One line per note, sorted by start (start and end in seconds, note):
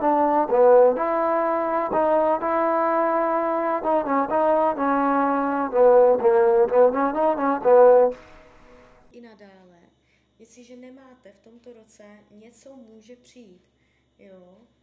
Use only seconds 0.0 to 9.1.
0.00 0.48 D4
0.50 0.95 B3
0.95 1.91 E4
1.92 2.40 D#4
2.40 3.83 E4
3.83 4.05 D#4
4.05 4.29 C#4
4.29 4.76 D#4
4.76 5.71 C#4
5.71 6.18 B3
6.20 6.68 A#3
6.68 6.92 B3
6.92 7.13 C#4
7.13 7.36 D#4
7.36 7.60 C#4
7.63 8.11 B3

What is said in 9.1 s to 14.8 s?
i nadále. Jestliže nemáte v tomto roce, něco může přijít. Jo?